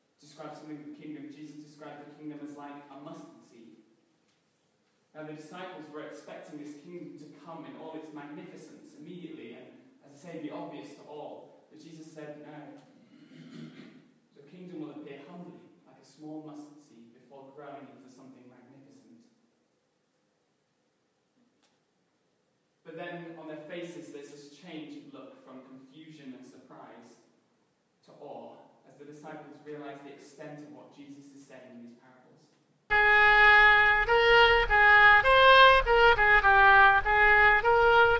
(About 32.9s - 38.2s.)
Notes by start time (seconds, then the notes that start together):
32.90 G#4
34.07 A#4
34.69 G#4
35.23 C5
35.86 A#4
36.16 G#4
36.42 G4
37.04 G#4
37.63 A#4